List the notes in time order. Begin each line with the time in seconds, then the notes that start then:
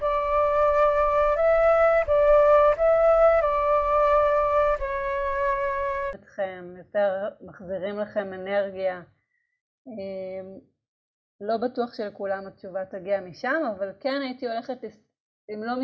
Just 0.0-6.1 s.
0.00 D5
1.36 E5
2.06 D5
2.76 E5
3.41 D5
4.79 C#5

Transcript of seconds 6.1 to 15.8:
אתכם, יותר מחזירים לכם אנרגיה. אמ, לא בטוח שלכולם התשובה תגיע משם, אבל כן הייתי הולכת, אם לא